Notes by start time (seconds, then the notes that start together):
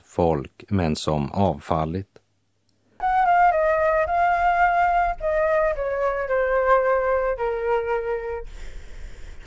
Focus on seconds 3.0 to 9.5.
3.00 F#5
3.25 F5
3.51 D#5
4.06 F5
5.20 D#5
5.75 C#5
6.28 C5
7.37 A#4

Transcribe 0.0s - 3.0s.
folk men som avfallit.